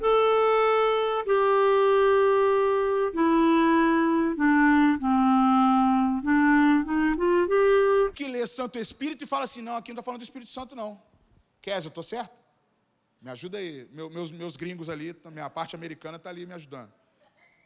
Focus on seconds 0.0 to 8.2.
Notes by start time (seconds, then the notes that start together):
0.00 A4
1.25 G4
3.13 E4
4.36 D4
4.98 C4
6.22 D4
6.84 D#4
7.16 F4
7.47 G4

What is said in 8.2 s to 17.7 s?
que lê Santo Espírito e fala assim, não, aqui não está falando do Espírito Santo, não. Kézia, eu estou certo? Me ajuda aí. Meu, meus, meus gringos ali, minha parte americana está ali me ajudando.